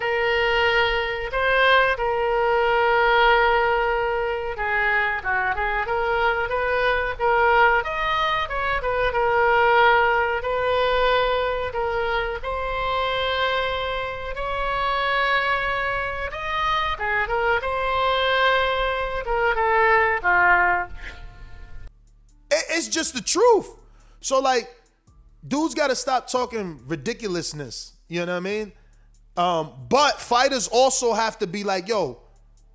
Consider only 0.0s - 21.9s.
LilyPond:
\new Staff \with { instrumentName = "oboe" } { \time 4/4 \tempo 4 = 92 ais'2 c''4 ais'4~ | ais'2. gis'4 | fis'8 gis'8 ais'4 b'4 ais'4 | dis''4 cis''8 b'8 ais'2 |
b'2 ais'4 c''4~ | c''2 cis''2~ | cis''4 dis''4 gis'8 ais'8 c''4~ | c''4. ais'8 a'4 f'4 | }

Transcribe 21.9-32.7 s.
It- It's just the truth. So like, dudes got to stop talking ridiculousness. You know what I mean? Um, but fighters also have to be like, yo,